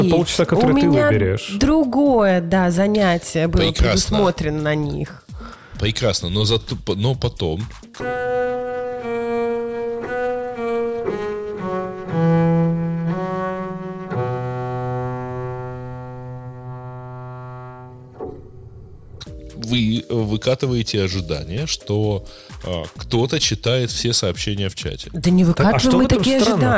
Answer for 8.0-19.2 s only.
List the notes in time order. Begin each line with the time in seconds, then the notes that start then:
8.00 B3
9.01 A#3
10.06 B3
10.55 A#3
11.08 G#3
11.60 F#3
12.11 E3
13.10 F#3
14.14 B2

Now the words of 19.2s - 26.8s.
вы выкатываете ожидание, что а, кто-то читает все сообщения в чате. Да не выкатываем а мы такие странно?